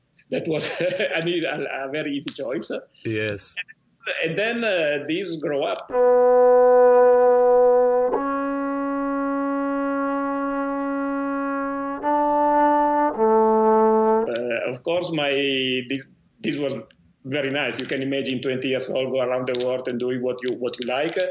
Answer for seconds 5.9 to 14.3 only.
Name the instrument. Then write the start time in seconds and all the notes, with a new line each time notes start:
trombone
5.90 B3
8.14 C#4
12.02 D4
13.15 A3